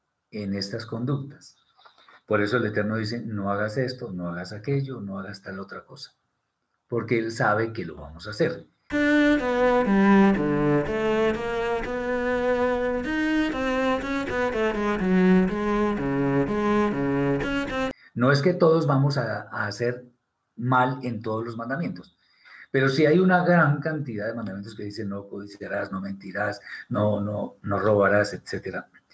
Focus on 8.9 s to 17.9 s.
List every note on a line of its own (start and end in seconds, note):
8.91 9.39 D4
9.39 9.85 B3
9.85 10.34 G3
10.37 10.85 D3
10.86 11.34 A3
11.34 11.83 A#3
11.84 13.04 B3
13.04 13.52 D#4
13.52 14.01 C4
14.02 14.26 C#4
14.29 14.53 B3
14.53 14.74 A3
14.74 14.99 G#3
14.99 15.48 F#3
15.49 15.97 G#3
15.98 16.47 C#3
16.47 16.91 G#3
16.91 17.40 C#3
17.43 17.67 C#4
17.70 17.91 C4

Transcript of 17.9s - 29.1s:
No es que todos vamos a, hacer mal en todos los mandamientos. Pero si hay una gran cantidad de mandamientos que dicen no codiciarás, no mentirás, no, no, no robarás, etcétera.